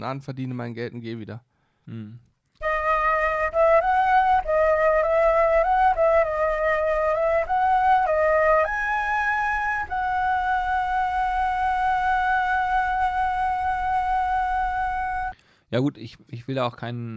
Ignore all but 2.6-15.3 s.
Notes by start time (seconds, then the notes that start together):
2.61 D#5
3.52 E5
3.81 F#5
4.44 D#5
5.02 E5
5.63 F#5
5.95 E5
6.24 D#5
7.14 E5
7.46 F#5
8.06 D#5
8.64 G#5
9.89 F#5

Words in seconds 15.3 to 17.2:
Ja gut, ich, ich will da auch keinen.